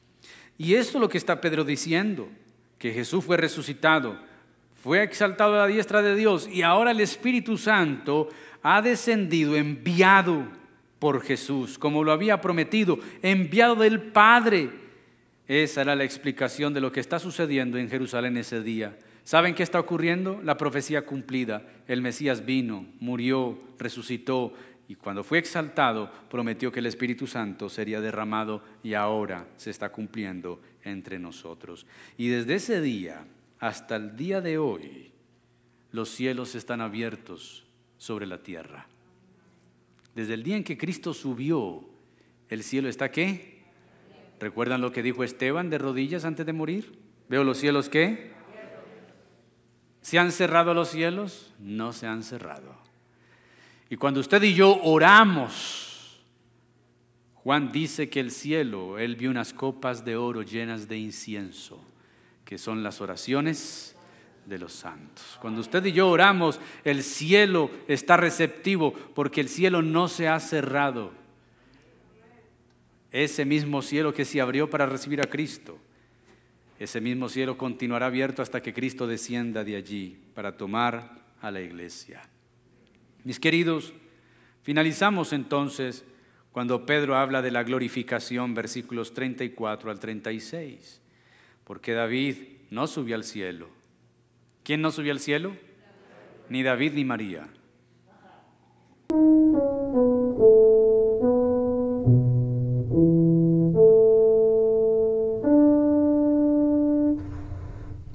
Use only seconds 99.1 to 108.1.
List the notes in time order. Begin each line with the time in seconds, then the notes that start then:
99.10 D#4
99.53 C#4
99.93 B3
100.38 A3
101.20 B3
102.05 B2
102.93 E3
103.73 A3
105.43 D4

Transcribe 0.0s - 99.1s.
Y esto es lo que está Pedro diciendo, que Jesús fue resucitado, fue exaltado a la diestra de Dios y ahora el Espíritu Santo ha descendido, enviado por Jesús, como lo había prometido, enviado del Padre. Esa era la explicación de lo que está sucediendo en Jerusalén ese día. ¿Saben qué está ocurriendo? La profecía cumplida. El Mesías vino, murió, resucitó y cuando fue exaltado prometió que el Espíritu Santo sería derramado y ahora se está cumpliendo entre nosotros. Y desde ese día hasta el día de hoy, los cielos están abiertos sobre la tierra. Desde el día en que Cristo subió, el cielo está qué? ¿Recuerdan lo que dijo Esteban de rodillas antes de morir? ¿Veo los cielos qué? ¿Se han cerrado los cielos? No se han cerrado. Y cuando usted y yo oramos, Juan dice que el cielo, él vio unas copas de oro llenas de incienso, que son las oraciones de los santos. Cuando usted y yo oramos, el cielo está receptivo porque el cielo no se ha cerrado. Ese mismo cielo que se abrió para recibir a Cristo, ese mismo cielo continuará abierto hasta que Cristo descienda de allí para tomar a la iglesia. Mis queridos, finalizamos entonces cuando Pedro habla de la glorificación, versículos 34 al 36, porque David no subió al cielo. ¿Quién no subió al cielo? Ni David ni María.